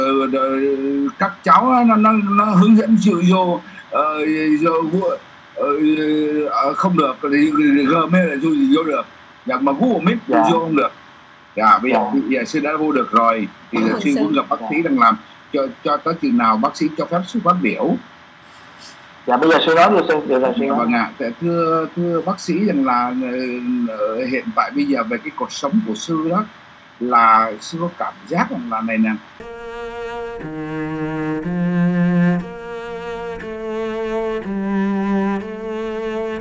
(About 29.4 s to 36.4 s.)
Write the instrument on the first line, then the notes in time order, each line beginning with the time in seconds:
cello
29.40 A#3
30.42 D#3
31.44 F3
32.40 A#3
33.41 A3
34.44 G3
35.41 A3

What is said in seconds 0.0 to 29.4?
uh, các cháu nó nó nó hướng dẫn sự vô uh, vô uh, không được thì gmail là vô vô được. Dạ mà google meet dạ. vô không được. Dạ bây giờ, dạ. bây giờ sư đã vô được rồi. Thì là sư muốn gặp bác sĩ đang làm. Cho cho tới chừng nào bác sĩ cho phép sư phát biểu. Dạ bây giờ sư nói đi sư giờ là sư vâng ạ. À, thưa thưa bác sĩ rằng là uh, hiện tại bây giờ về cái cuộc sống của sư đó là sư có cảm giác rằng là này nè